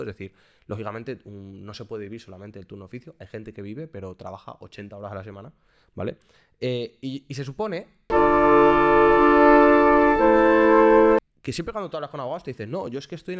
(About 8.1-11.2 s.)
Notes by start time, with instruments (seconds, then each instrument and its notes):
8.10 bassoon D3, clarinet F4, oboe A4, flute D5
9.15 bassoon D4
10.16 bassoon A3, clarinet E4, flute C5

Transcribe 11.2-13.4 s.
que siempre cuando tú hablas con abogados te dicen, no, yo es que estoy en